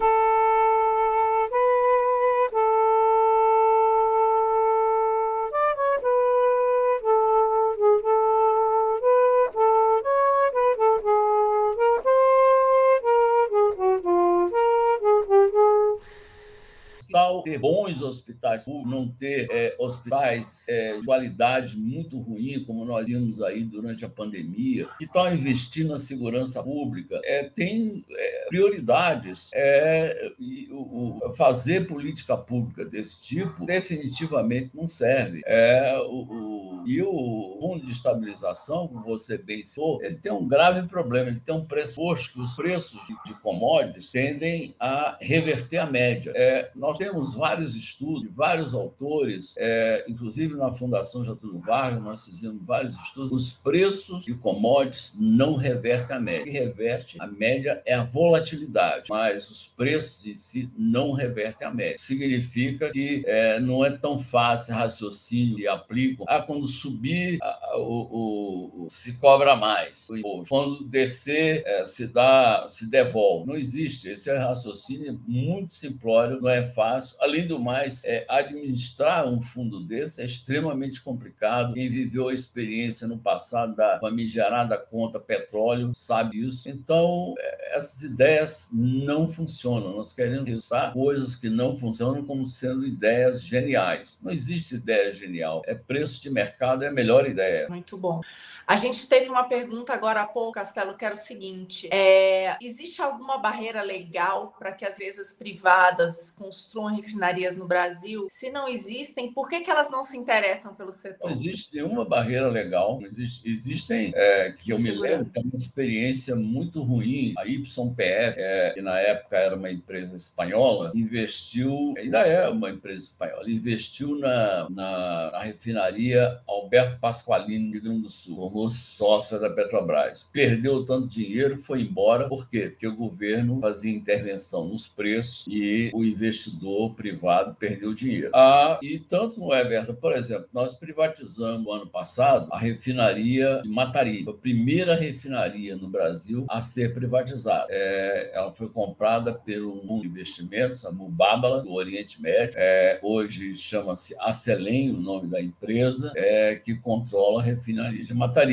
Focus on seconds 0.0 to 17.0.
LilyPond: \new Staff \with { instrumentName = "saxophone" } { \time 4/4 \tempo 4 = 120 a'2. b'4~ | b'4 a'2.~ | a'2. d''8 cis''8 | b'2 a'4. gis'8 |
a'2 b'4 a'4 | cis''4 b'8 a'8 gis'4. ais'8 | c''2 ais'4 gis'8 fis'8 | f'4 ais'4 gis'8 g'8 gis'4 | }